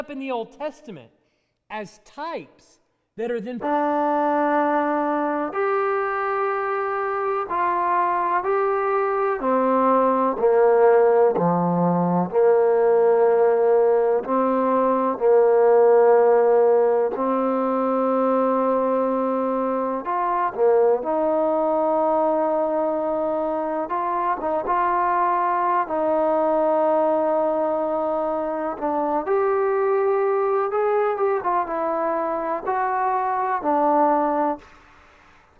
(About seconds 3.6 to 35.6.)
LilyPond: \new Staff \with { instrumentName = "trombone" } { \time 4/4 \tempo 4 = 62 d'2 g'2 | f'4 g'4 c'4 ais4 | f4 ais2 c'4 | ais2 c'2~ |
c'4 f'8 ais8 dis'2~ | dis'4 f'8 dis'16 f'4~ f'16 dis'4~ | dis'2 d'8 g'4. | gis'8 g'16 f'16 e'4 fis'4 d'4 | }